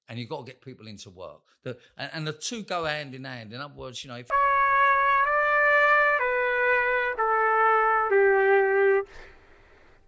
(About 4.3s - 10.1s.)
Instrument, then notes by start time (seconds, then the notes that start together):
trumpet
4.30 C#5
5.25 D5
6.19 B4
7.17 A4
8.10 G4